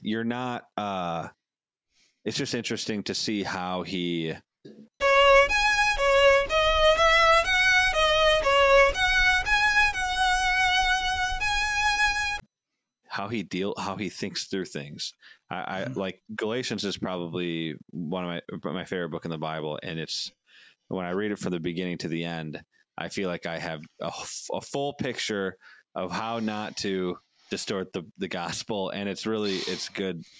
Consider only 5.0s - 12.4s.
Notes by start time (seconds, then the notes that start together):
5.00 C#5
5.48 G#5
5.97 C#5
6.49 D#5
6.97 E5
7.44 F#5
7.93 D#5
8.43 C#5
8.94 F#5
9.45 G#5
9.93 F#5
11.40 G#5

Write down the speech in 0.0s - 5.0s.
You're not. uh It's just interesting to see how he